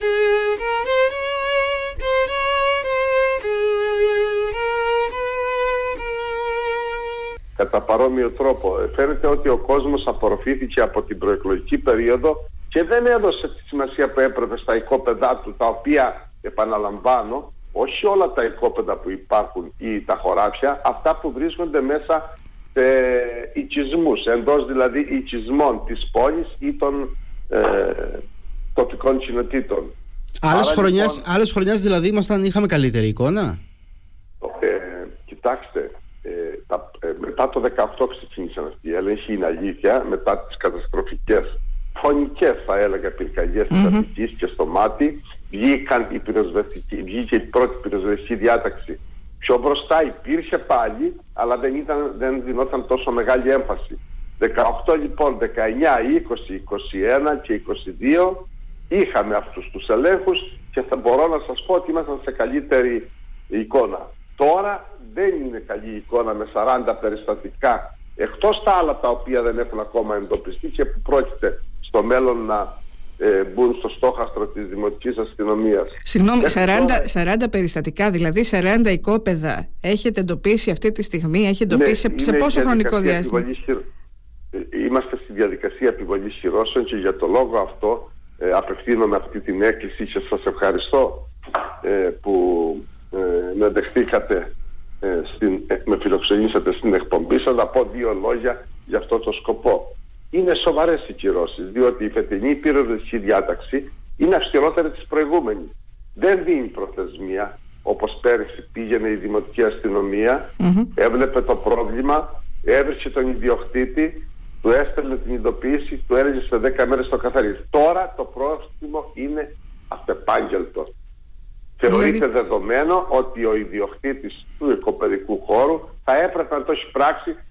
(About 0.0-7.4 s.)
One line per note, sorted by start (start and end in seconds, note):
0.01 0.57 G#4
0.58 0.85 A#4
0.85 1.10 C5
1.10 1.95 C#5
2.01 2.27 C5
2.27 2.83 C#5
2.83 3.40 C5
3.41 4.53 G#4
4.53 5.09 A#4
5.11 5.96 B4
5.97 7.37 A#4